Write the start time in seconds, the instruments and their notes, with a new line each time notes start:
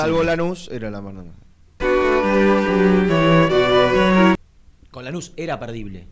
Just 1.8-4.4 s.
1.80 cello B3, viola D4, violin F#4 B4
2.01 cello A3
2.22 cello G3, violin G4
2.68 cello F#3
3.08 cello E3, viola E4, violin C#5
3.48 cello B2, violin F#4 D5, viola F#4
3.70 violin B4
3.93 cello F#3, violin C#5
4.14 viola E4, violin A#4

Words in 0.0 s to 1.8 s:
Salvo Lanús, era la mano.